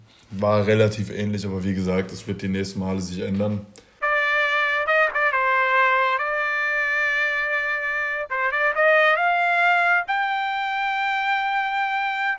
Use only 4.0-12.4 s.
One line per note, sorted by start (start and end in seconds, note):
4.01 4.86 D5
4.86 5.08 D#5
5.14 5.32 D5
5.32 6.18 C5
6.18 8.28 D5
8.30 8.51 C5
8.51 8.73 D5
8.75 9.16 D#5
9.16 10.04 F5
10.07 12.38 G5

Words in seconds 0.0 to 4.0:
War relativ ähnlich, aber wie gesagt, es wird die nächsten Male sich ändern.